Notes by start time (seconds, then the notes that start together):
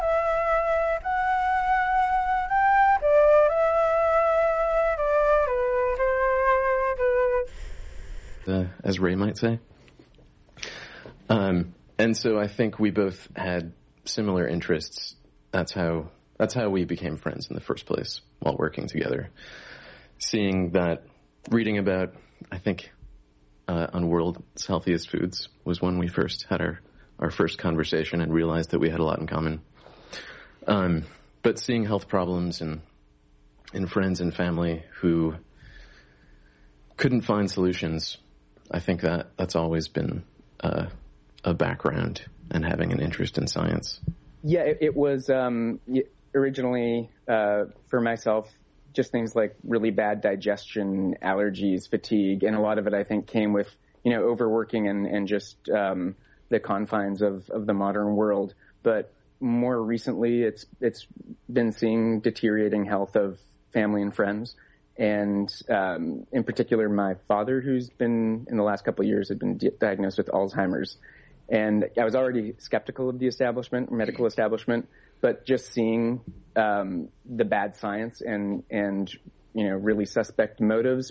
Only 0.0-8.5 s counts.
0.00 E5
1.02 F#5
2.48 G5
3.01 D5
3.49 E5
4.97 D5
5.46 B4
5.97 C5
6.97 B4